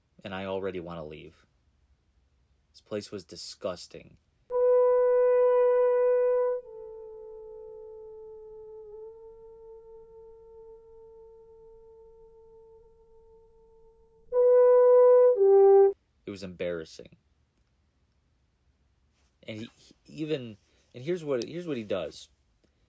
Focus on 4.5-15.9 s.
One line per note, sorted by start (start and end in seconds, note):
4.50 6.64 B4
6.64 14.27 A4
14.32 15.36 B4
15.36 15.90 G4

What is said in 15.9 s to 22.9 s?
It was embarrassing. And he, he even and here's what here's what he does.